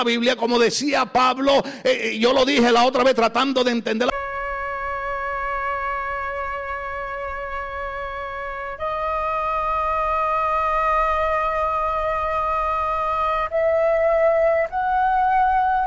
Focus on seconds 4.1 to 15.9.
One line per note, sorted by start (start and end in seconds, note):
4.11 8.78 C#5
8.78 13.49 D#5
13.50 14.68 E5
14.69 15.86 F#5